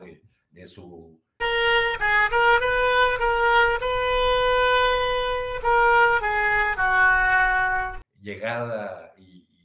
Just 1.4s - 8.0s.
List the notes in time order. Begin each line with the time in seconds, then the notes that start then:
1.40 A#4
1.99 G#4
2.31 A#4
2.60 B4
3.19 A#4
3.81 B4
5.62 A#4
6.21 G#4
6.76 F#4